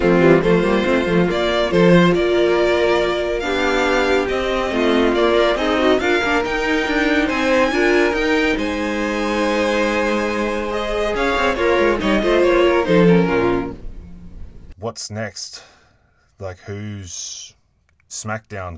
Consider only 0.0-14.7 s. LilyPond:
<<
  \new Staff \with { instrumentName = "violin" } { \time 4/4 \tempo 4 = 140 f'4 c''2 d''4 | c''4 d''2. | f''2 dis''2 | d''4 dis''4 f''4 g''4~ |
g''4 gis''2 g''4 | gis''1~ | gis''4 dis''4 f''4 cis''4 | dis''4 cis''4 c''8 ais'4. | }
  \new Staff \with { instrumentName = "violin" } { \time 4/4 c'4 f'2. | a'8 c''8 ais'2. | g'2. f'4~ | f'4 dis'4 ais'2~ |
ais'4 c''4 ais'2 | c''1~ | c''2 cis''4 f'4 | cis''8 c''4 ais'8 a'4 f'4 | }
  \new Staff \with { instrumentName = "viola" } { \time 4/4 a8 g8 a8 ais8 c'8 a8 ais4 | f'1 | d'2 c'2 | ais8 ais'8 gis'8 fis'8 f'8 d'8 dis'4~ |
dis'2 f'4 dis'4~ | dis'1~ | dis'4 gis'2 ais'4 | dis'8 f'4. dis'8 cis'4. | }
  \new Staff \with { instrumentName = "cello" } { \time 4/4 f8 e8 f8 g8 a8 f8 ais4 | f4 ais2. | b2 c'4 a4 | ais4 c'4 d'8 ais8 dis'4 |
d'4 c'4 d'4 dis'4 | gis1~ | gis2 cis'8 c'8 ais8 gis8 | g8 a8 ais4 f4 ais,4 | }
>>